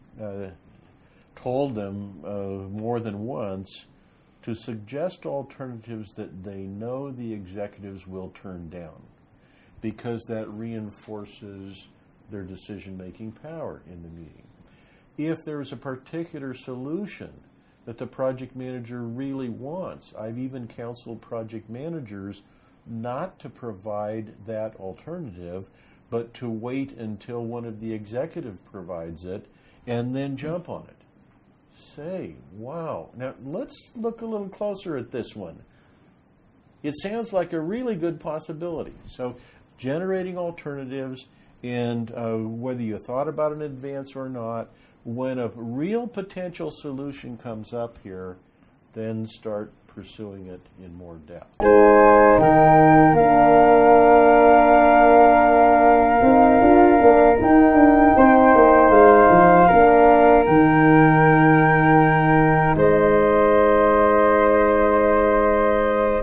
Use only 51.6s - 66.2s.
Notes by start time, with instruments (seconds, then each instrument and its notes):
51.60 tuba G#3, horn D#4, flute C5 G#5
52.38 tuba D#3, flute A#4 G5
53.12 tuba A#3, horn D4, flute F5
56.22 tuba C4, horn D#4
56.61 tuba D4, horn F4
56.97 tuba A#3, horn D4
57.38 horn D#4, tuba D#4, flute G5
57.73 tuba D4
58.16 tuba C4, flute C5
58.55 tuba A#3
58.89 tuba G#3, flute F5
59.30 tuba F3
59.68 tuba A#3, horn D4, flute A#4
60.46 tuba D#3, horn D#4, flute G5
62.75 tuba G#3, flute C5 D#5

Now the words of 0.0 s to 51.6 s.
uh, told them uh, more than once to suggest alternatives that they know the executives will turn down because that reinforces their decision making power in the meeting. If there's a particular solution that the project manager really wants, I've even counseled project managers not to provide that alternative, but to wait until one of the executive provides it and then jump on it. Say, wow. Now let's look a little closer at this one. It sounds like a really good possibility. So generating alternatives, and uh, whether you thought about in advance or not, when a real potential solution comes up here, then start pursuing it in more depth.